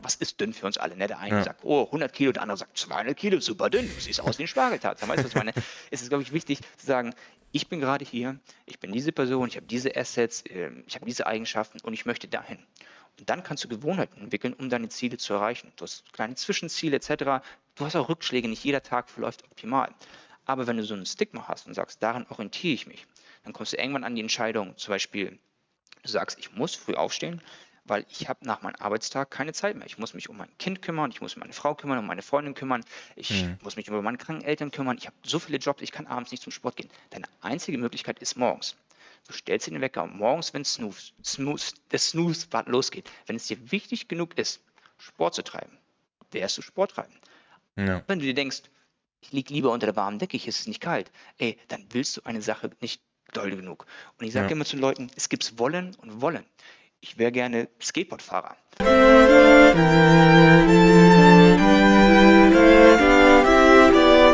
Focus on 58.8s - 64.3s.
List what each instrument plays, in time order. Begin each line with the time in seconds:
58.80 cello A3, violin C5 E5
58.87 viola C4
59.28 viola D4, violin F5
59.72 cello E3, viola E4, violin A#4 G5
60.65 cello F3, violin A4 A5
61.15 viola D4
61.57 cello G3, violin B4 G5
62.06 viola E4
62.51 cello A3, violin C5 F5
62.98 cello B3, viola D4, violin G4
63.44 cello C4, viola E4, violin E5
63.93 cello B3, violin D5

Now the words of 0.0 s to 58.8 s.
Was ist dünn für uns alle? Ne? Der eine ja. sagt, oh, 100 Kilo, der andere sagt, 200 Kilo, super dünn, du siehst aus wie ein Spargeltat. Weißt du, was ich meine? es ist, glaube ich, wichtig zu sagen, ich bin gerade hier, ich bin diese Person, ich habe diese Assets, ähm, ich habe diese Eigenschaften und ich möchte dahin. Und dann kannst du Gewohnheiten entwickeln, um deine Ziele zu erreichen. Du hast kleine Zwischenziele etc. Du hast auch Rückschläge, nicht jeder Tag verläuft optimal. Aber wenn du so ein Stigma hast und sagst, daran orientiere ich mich, dann kommst du irgendwann an die Entscheidung, zum Beispiel, du sagst, ich muss früh aufstehen, weil ich habe nach meinem Arbeitstag keine Zeit mehr. Ich muss mich um mein Kind kümmern, ich muss um meine Frau kümmern, um meine Freundin kümmern, ich mhm. muss mich um meine kranken Eltern kümmern, ich habe so viele Jobs, ich kann abends nicht zum Sport gehen. Deine einzige Möglichkeit ist morgens. Du stellst dir den Wecker morgens, wenn Snooze, Snooze, der Snooze losgeht, wenn es dir wichtig genug ist, Sport zu treiben, wirst du Sport treiben. Ja. Wenn du dir denkst, ich liege lieber unter der warmen Decke, hier ist es nicht kalt, ey, dann willst du eine Sache nicht doll genug. Und ich sage ja. immer zu den Leuten, es gibt Wollen und Wollen. Ich wäre gerne Skateboardfahrer.